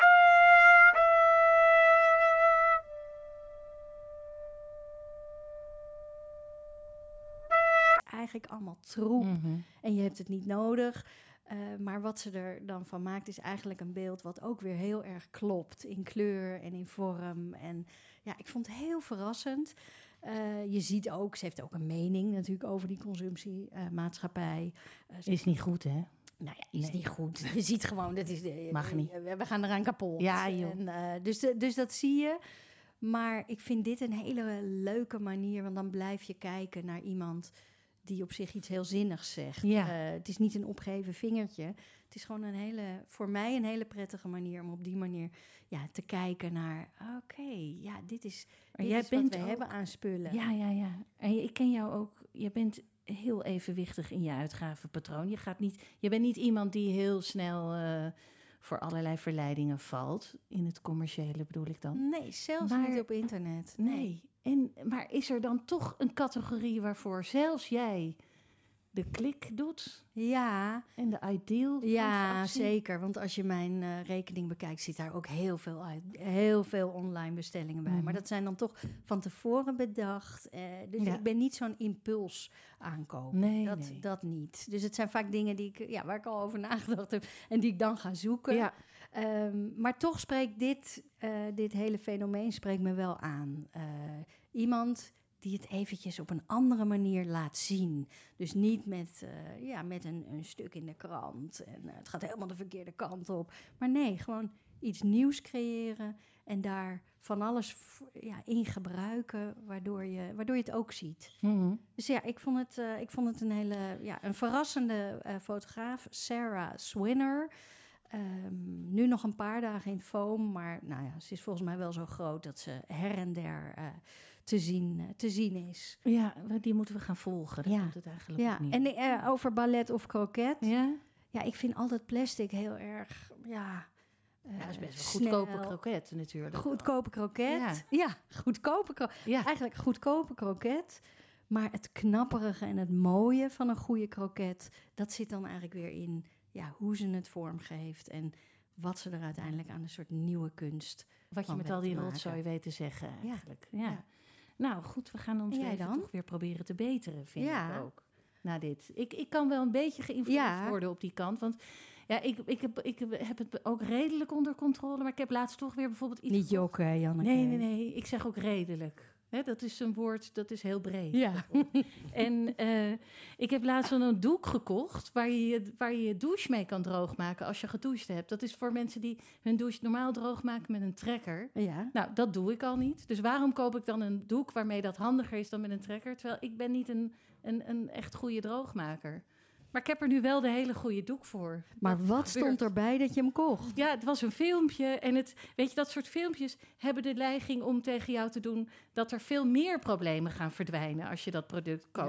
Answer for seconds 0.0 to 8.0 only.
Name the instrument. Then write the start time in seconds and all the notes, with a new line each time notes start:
trumpet
0.00 F5
0.94 E5
2.81 D5
7.50 E5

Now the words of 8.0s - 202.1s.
eigenlijk allemaal troep mm -hmm. en je hebt het niet nodig. Uh, maar wat ze er dan van maakt, is eigenlijk een beeld wat ook weer heel erg klopt in kleur en in vorm. En ja, ik vond het heel verrassend. Uh, je ziet ook, ze heeft ook een mening natuurlijk over die consumptiemaatschappij. Uh, is niet goed, hè? Nou ja, is nee. niet goed. Je ziet gewoon, dat is de, Mag niet. We, we gaan eraan kapot. Ja, joh. En, dus, dus dat zie je. Maar ik vind dit een hele leuke manier, want dan blijf je kijken naar iemand die op zich iets heel zinnigs zegt. Ja. Uh, het is niet een opgeven vingertje. Het is gewoon een hele, voor mij een hele prettige manier om op die manier ja, te kijken naar... oké, okay, ja, dit is, dit jij is bent wat we ook, hebben aan spullen. Ja, ja, ja. En ik ken jou ook, je bent heel evenwichtig in je uitgavenpatroon. Je, gaat niet, je bent niet iemand die heel snel... Uh, voor allerlei verleidingen valt. In het commerciële bedoel ik dan. Nee, zelfs maar, niet op internet. Nee. nee. En, maar is er dan toch een categorie waarvoor zelfs jij de klik doet? Ja. En de ideal? Ja, zeker. Want als je mijn uh, rekening bekijkt, zit daar ook heel veel, uit, heel veel online bestellingen bij. Mm. Maar dat zijn dan toch van tevoren bedacht. Uh, dus ja. ik ben niet zo'n impuls aankopen. Nee, dat, nee. dat niet. Dus het zijn vaak dingen die ik, ja, waar ik al over nagedacht heb en die ik dan ga zoeken. Ja. Um, maar toch spreekt dit, uh, dit hele fenomeen spreekt me wel aan. Uh, iemand die het eventjes op een andere manier laat zien. Dus niet met, uh, ja, met een, een, stuk in de krant en het gaat helemaal de verkeerde kant op. Maar nee, gewoon iets nieuws creëren en daar van alles ja, in gebruiken, waardoor je, waardoor je het ook ziet. Mm -hmm. Dus ja, ik vond het, ik vond het een hele ja, een verrassende fotograaf, Sarah Swinner. Um, nu nog een paar dagen in foam, maar nou ja, ze is volgens mij wel zo groot dat ze her en der uh, te, zien, uh, te zien is. Ja, die moeten we gaan volgen. Daar ja. komt het eigenlijk ja. niet. En uh, over ballet of kroket. Ja? ja, ik vind altijd plastic heel erg, ja... Ja, dat is best wel goedkope kroket natuurlijk. Goedkope kroket. Ja, ja goedkope kroket. Ja. Eigenlijk goedkope kroket. Maar het knapperige en het mooie van een goede kroket, dat zit dan eigenlijk weer in ja, hoe ze het vormgeeft en wat ze er uiteindelijk aan een soort nieuwe kunst. Wat je met al die rotzooi weet te zeggen eigenlijk. Ja. ja. Nou goed, we gaan ons leven dan? toch weer proberen te beteren, vind ja. ik ook. Na dit. Ik, ik kan wel een beetje geïnfluenced ja. worden op die kant. Want ja, ik, ik, heb, ik heb het ook redelijk onder controle. Maar ik heb laatst toch weer bijvoorbeeld iets... Niet jokken, Janneke. Nee, nee, nee. Ik zeg ook redelijk. He, dat is een woord, dat is heel breed. Ja. en uh, ik heb laatst een doek gekocht waar je, waar je je douche mee kan droogmaken als je gedoucht hebt. Dat is voor mensen die hun douche normaal droogmaken met een trekker. Ja. Nou, dat doe ik al niet. Dus waarom koop ik dan een doek waarmee dat handiger is dan met een trekker? Terwijl ik ben niet een, een, een echt goede droogmaker. Maar ik heb er nu wel de hele goede doek voor. Maar Dat wat gebeurt. stond erbij dat je hem kocht? Ja, het was een filmpje. En het, weet je, dat soort filmpjes hebben de neiging om tegen jou te doen dat er veel meer problemen gaan verdwijnen als je dat product koopt.